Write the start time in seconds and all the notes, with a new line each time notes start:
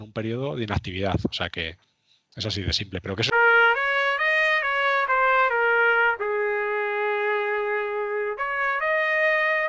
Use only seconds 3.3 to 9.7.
3.31 A#4
3.74 C#5
4.18 D#5
4.62 C#5
5.08 C5
5.50 A#4
6.19 G#4
8.37 C#5
8.80 D#5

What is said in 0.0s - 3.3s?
un periodo de inactividad. O sea que es así de simple. Pero que eso